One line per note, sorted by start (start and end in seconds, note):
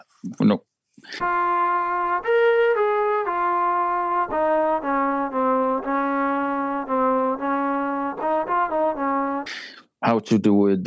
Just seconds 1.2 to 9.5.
1.20 2.23 F4
2.24 2.75 A#4
2.75 3.25 G#4
3.25 4.29 F4
4.31 4.82 D#4
4.82 5.31 C#4
5.31 5.82 C4
5.83 6.86 C#4
6.86 7.38 C4
7.38 8.16 C#4
8.21 8.46 D#4
8.47 8.70 F4
8.70 8.95 D#4
8.95 9.46 C#4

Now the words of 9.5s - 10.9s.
how to do it.